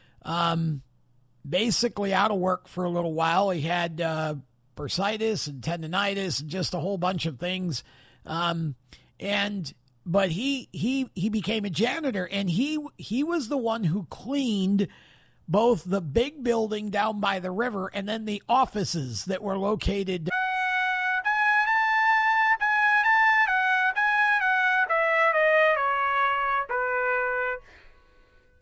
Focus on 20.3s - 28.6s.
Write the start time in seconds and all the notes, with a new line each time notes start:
20.30 F#5
21.23 G#5
21.66 A5
22.59 G#5
23.03 A5
23.47 F#5
23.95 G#5
24.40 F#5
24.88 E5
25.33 D#5
25.76 C#5
26.69 B4